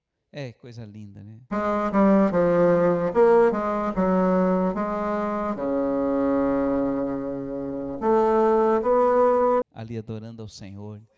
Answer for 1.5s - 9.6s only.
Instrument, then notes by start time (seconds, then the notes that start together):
bassoon
1.51 G#3
1.92 G3
2.31 F3
3.13 A#3
3.51 G#3
3.95 F#3
4.74 G#3
5.55 C#3
8.00 A3
8.82 B3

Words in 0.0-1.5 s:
É, coisa linda, né?